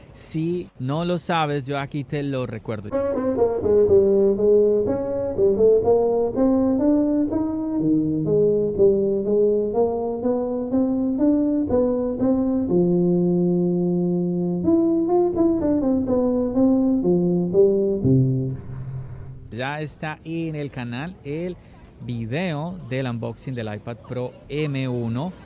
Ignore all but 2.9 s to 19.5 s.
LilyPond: \new Staff \with { instrumentName = "tuba" } { \time 4/4 \tempo 4 = 123 cis'8 c'8 ais8 gis8 g4 gis4 | cis'4 g8 a8 ais4 c'4 | d'4 dis'4 dis4 gis4 | g4 gis4 ais4 b4 |
c'4 d'4 b4 c'4 | f1 | e'4 f'8 e'8 d'8 c'8 b4 | c'4 f4 g4 c4 | }